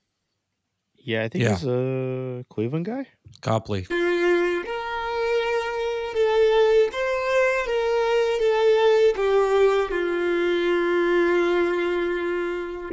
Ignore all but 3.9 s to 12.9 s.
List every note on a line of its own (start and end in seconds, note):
3.90 4.64 F4
4.65 6.13 A#4
6.13 6.88 A4
6.92 7.66 C5
7.66 8.39 A#4
8.39 9.14 A4
9.16 9.91 G4
9.91 12.91 F4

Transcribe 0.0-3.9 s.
Yeah, I think Yeah. he's a Cleveland guy. Copley.